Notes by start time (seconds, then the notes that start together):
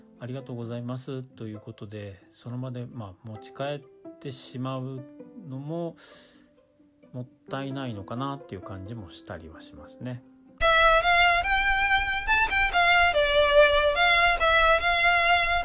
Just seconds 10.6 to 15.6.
10.61 E5
11.02 F5
11.43 G5
12.26 A5
12.50 G5
12.73 F5
13.13 D5
13.95 F5
14.40 E5
14.80 F5